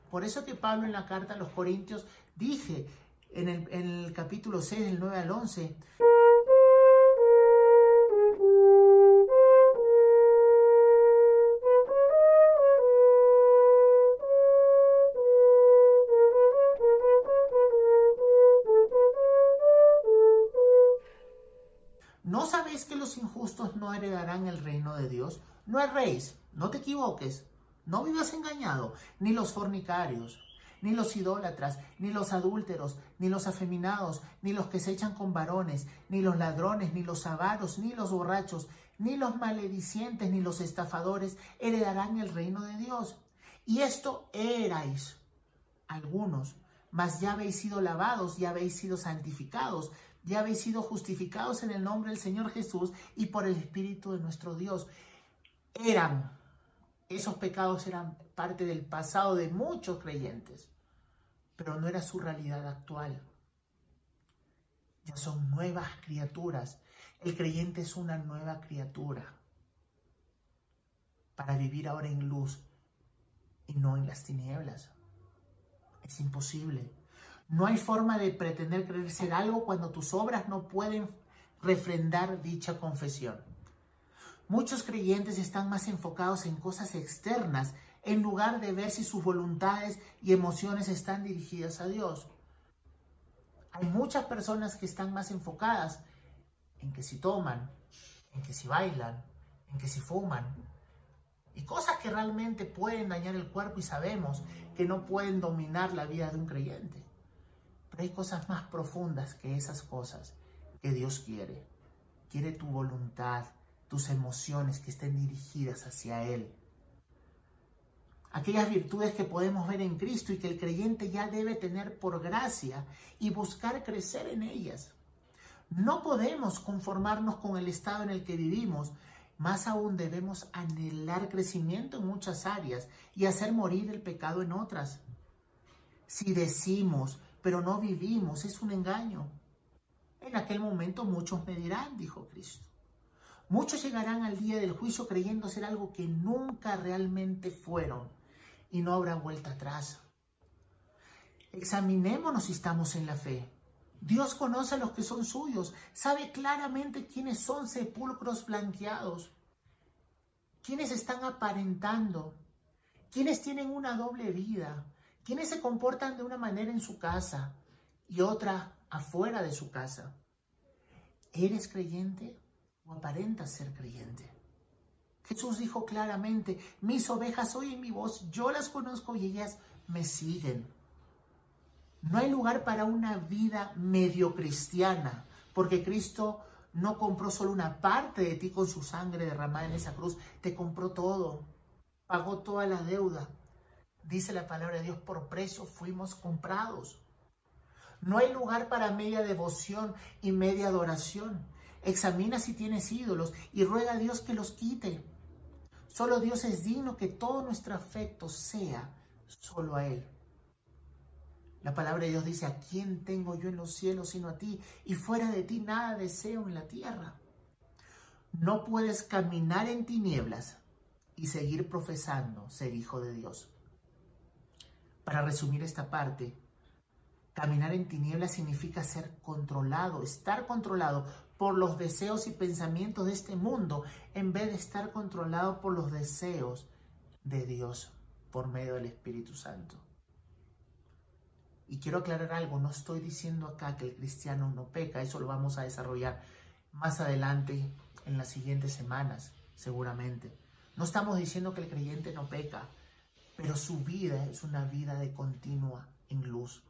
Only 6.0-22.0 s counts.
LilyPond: \new Staff \with { instrumentName = "horn" } { \time 4/4 \tempo 4 = 128 ais'4 c''4. ais'4.~ | ais'8 gis'8 g'2 c''4 | ais'1 | b'8 cis''8 dis''4 cis''8 b'4.~ |
b'4. cis''2 b'8~ | b'4. ais'8 b'8 cis''8 ais'8 b'8 | cis''8 b'8 ais'4 b'4 a'8 b'8 | cis''4 d''4 a'4 b'4 | }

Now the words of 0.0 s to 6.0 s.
Por eso que Pablo en la carta a los Corintios dije en el, capítulo 6, del 9 al 11,